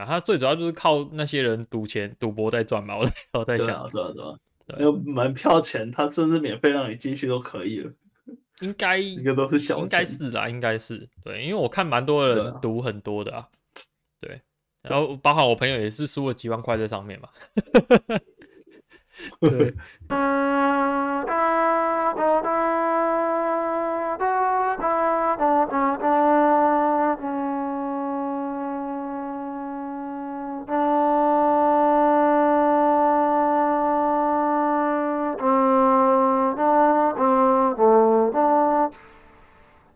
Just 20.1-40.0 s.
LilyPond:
\new Staff \with { instrumentName = "trombone" } { \time 4/4 \tempo 4 = 102 cis'2 e'4. dis'8 | e'2. fis'4 | e'4 d'8 cis'8 d'2 | cis'1~ |
cis'2 d'2~ | d'1~ | d'2 c'2 | d'4 c'4 a4 d'4 | }